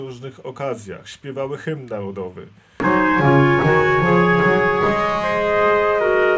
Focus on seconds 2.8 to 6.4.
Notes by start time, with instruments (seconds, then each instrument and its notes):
2.80 double bass F#3, clarinet D#4 G#5, trumpet C5
3.19 double bass C#3, clarinet F4, trumpet C#5
3.63 double bass D#3, clarinet F#4
4.00 double bass F3, clarinet G#4
4.42 double bass F#3
4.82 double bass G#3, clarinet D#5
5.22 trumpet C5
6.00 clarinet F#4, trumpet A#4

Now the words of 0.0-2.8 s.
różnych okazjach, śpiewały hymn narodowy.